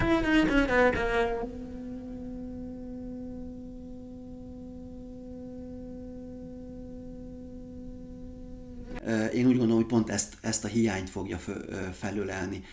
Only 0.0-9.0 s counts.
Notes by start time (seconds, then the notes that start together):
0.00 E4
0.23 D#4
0.48 C#4
0.68 B3
0.95 A#3
1.42 B3